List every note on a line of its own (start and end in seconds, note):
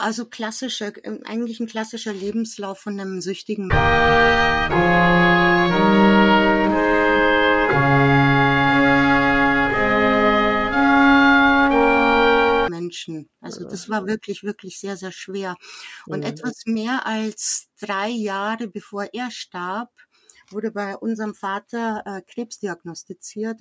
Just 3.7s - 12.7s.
3.70 4.71 D#3
3.70 4.69 A#3
3.70 4.70 G4
3.70 4.69 D#5
4.69 5.72 F3
4.69 5.69 F4
4.69 5.69 G#4
4.69 6.69 C#5
5.69 6.68 G3
5.69 7.69 D#4
5.69 6.69 A#4
6.68 7.68 G#3
6.68 11.70 G#4
6.68 7.68 C5
7.68 8.69 C#3
7.68 9.69 C#4
7.68 9.68 F5
8.69 9.69 C#4
9.72 10.70 G#3
9.72 10.71 C4
9.72 10.71 D#5
10.70 12.68 C#4
10.70 11.70 C#4
10.70 11.70 F5
11.70 12.68 A#3
11.70 12.68 A#4
11.70 12.68 G5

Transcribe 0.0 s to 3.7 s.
also klassischer, eigentlich ein klassischer Lebenslauf von einem süchtigen